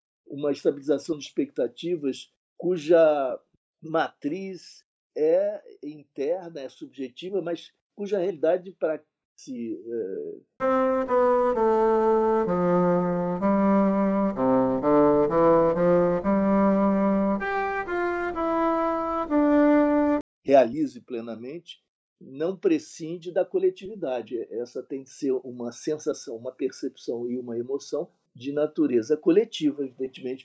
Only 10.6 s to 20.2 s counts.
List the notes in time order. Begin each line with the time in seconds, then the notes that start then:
10.60 C4
11.07 B3
11.54 A3
12.46 F3
13.40 G3
14.35 C3
14.81 D3
15.29 E3
15.74 F3
16.23 G3
17.39 G4
17.86 F4
18.33 E4
19.28 D4